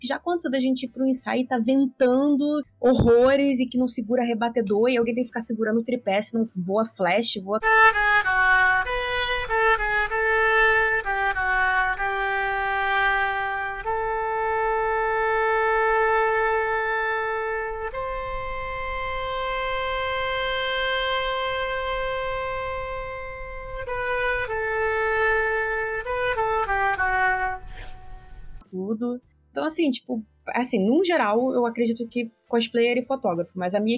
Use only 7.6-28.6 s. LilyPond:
\new Staff \with { instrumentName = "oboe" } { \time 4/4 \tempo 4 = 96 a'8 gis'8 fis'4 b'4 a'8 gis'8 | a'4. g'8 fis'4 g'4~ | g'2 a'2~ | a'1~ |
a'8 c''2.~ c''8~ | c''1~ | c''2 b'4 a'4~ | a'4. b'8 a'8 g'8 fis'4 | }